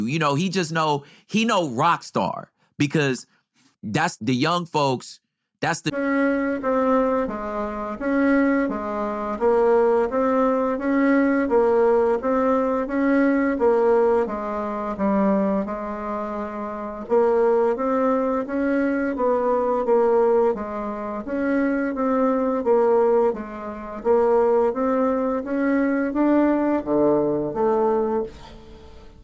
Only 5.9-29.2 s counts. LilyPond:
\new Staff \with { instrumentName = "bassoon" } { \time 4/4 \tempo 4 = 86 cis'4 c'4 gis4 cis'4 | gis4 ais4 c'4 cis'4 | ais4 c'4 cis'4 ais4 | gis4 g4 gis2 |
ais4 c'4 cis'4 b4 | ais4 gis4 cis'4 c'4 | ais4 gis4 ais4 c'4 | cis'4 d'4 d4 a4 | }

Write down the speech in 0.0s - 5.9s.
You know, he just know, he know rock star because that's the young folks, that's the